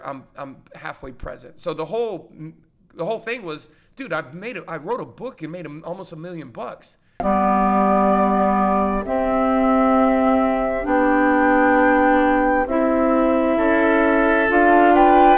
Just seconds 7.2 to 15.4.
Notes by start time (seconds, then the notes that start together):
7.20 G3 B3 G4 D5
9.05 C4 E5
10.82 B3 D4 G5
12.66 C4 E4 E5
13.57 C#4 A4
14.48 D4 F4 F5
14.94 B4 G5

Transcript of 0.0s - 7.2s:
I'm I'm halfway present. So the whole the whole thing was, dude. I made a, I wrote a book and made a, almost a million bucks.